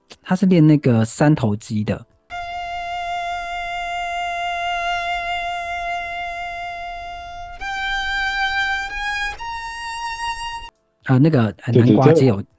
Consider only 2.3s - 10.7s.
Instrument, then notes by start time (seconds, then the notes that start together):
violin
2.30 F5
7.59 G5
8.89 G#5
9.38 A#5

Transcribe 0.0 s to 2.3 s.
他是练那个三头肌的